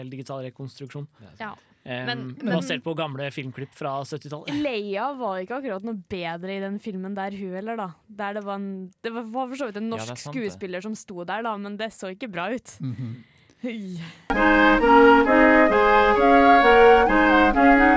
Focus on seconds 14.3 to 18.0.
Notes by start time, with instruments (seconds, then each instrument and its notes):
14.30 bassoon G#3, clarinet D#4, oboe C5, flute G#5
14.78 bassoon A#3, clarinet C#4, oboe A#4, flute A#5
15.24 bassoon C4, clarinet D#4, oboe G#4, flute D#5
15.68 bassoon G#3, clarinet G#4, oboe C5, flute G#5
16.14 bassoon C#4, oboe C#5, flute F5
16.61 bassoon A#3, clarinet A#4, flute F#5
17.06 bassoon G#3, clarinet D#4, oboe C5, flute G#5
17.29 flute F#5
17.50 clarinet C#4, bassoon C#4, oboe G#4, flute F5
17.76 clarinet D#4, flute F#5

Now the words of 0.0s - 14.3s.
hel digital rekonstruksjon. Ja. Um, Men- men- basert på gamle filmklipp fra 70-tallet. Leia var ikke akkurat noe bedre i den filmen der, hun heller, da. Der det, var en, det var for så vidt en norsk ja, sant, det. skuespiller som sto der, da, men det så ikke bra ut. Mhm. Hei.